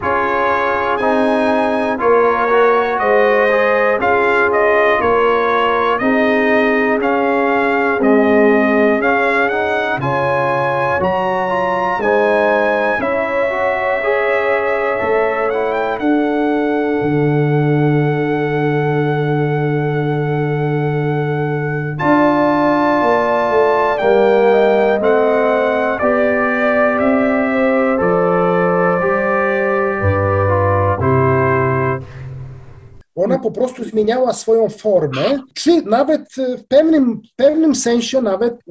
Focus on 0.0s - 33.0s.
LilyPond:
<<
  \new Staff \with { instrumentName = "trumpet" } { \time 4/4 \tempo 4 = 60 cis''4 gis''4 cis''4 dis''4 | f''8 dis''8 cis''4 dis''4 f''4 | dis''4 f''8 fis''8 gis''4 ais''4 | gis''4 e''2~ e''8 fis''16 g''16 |
fis''1~ | fis''2 a''2 | g''4 fis''4 d''4 e''4 | d''2. c''4 | }
  \new Staff \with { instrumentName = "horn" } { \time 4/4 gis'2 ais'4 c''4 | gis'4 ais'4 gis'2~ | gis'2 cis''2 | c''4 cis''2. |
a'1~ | a'2 d''2~ | d''8 dis''4. d''4. c''8~ | c''2 b'4 g'4 | }
  \new Staff \with { instrumentName = "trombone" } { \time 4/4 f'4 dis'4 f'8 fis'4 gis'8 | f'2 dis'4 cis'4 | gis4 cis'8 dis'8 f'4 fis'8 f'8 | dis'4 e'8 fis'8 gis'4 a'8 e'8 |
d'1~ | d'2 f'2 | ais4 c'4 g'2 | a'4 g'4. f'8 e'4 | }
  \new Staff \with { instrumentName = "tuba" } { \time 4/4 cis'4 c'4 ais4 gis4 | cis'4 ais4 c'4 cis'4 | c'4 cis'4 cis4 fis4 | gis4 cis'2 a4 |
d'4 d2.~ | d2 d'4 ais8 a8 | g4 a4 b4 c'4 | f4 g4 g,4 c4 | }
>>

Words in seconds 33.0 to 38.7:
Ona po prostu zmieniała swoją formę, czy nawet w pewnym, pewnym sensie nawet